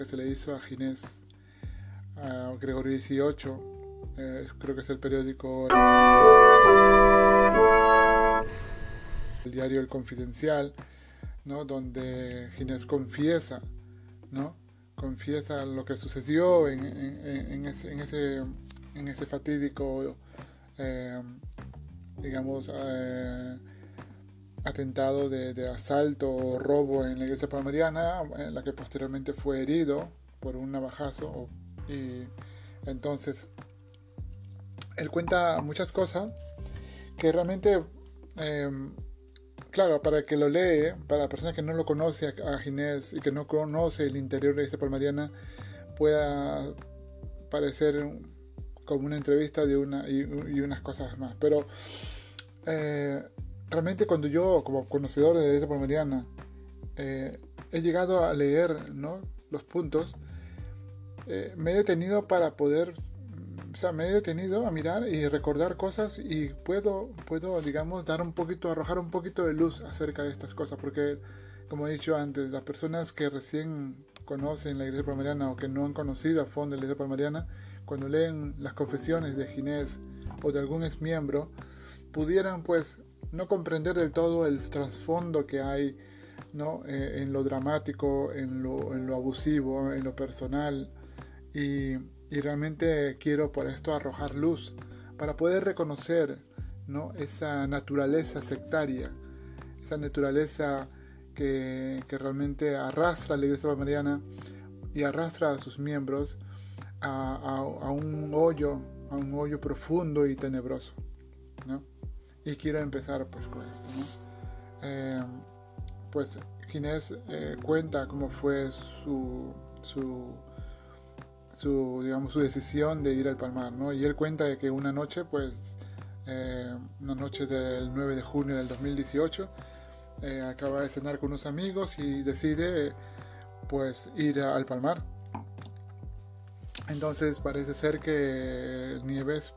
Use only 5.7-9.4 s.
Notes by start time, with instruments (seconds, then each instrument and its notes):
5.70 tuba B3, trombone F#4, saxophone B4, oboe D5
6.20 tuba A3
6.63 tuba G3, trombone E4
7.52 tuba A3, saxophone A4, oboe C#5